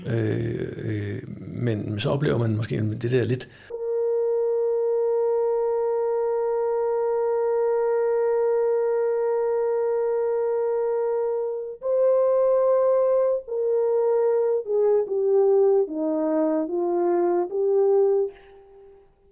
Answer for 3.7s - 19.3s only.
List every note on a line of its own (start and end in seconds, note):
3.70 11.81 A#4
11.81 13.43 C5
13.47 14.65 A#4
14.65 15.06 G#4
15.07 15.87 G4
15.87 16.68 D#4
16.68 17.49 F4
17.49 18.31 G4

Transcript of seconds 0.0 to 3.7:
Øh, øh, men så oplever man måske det der lidt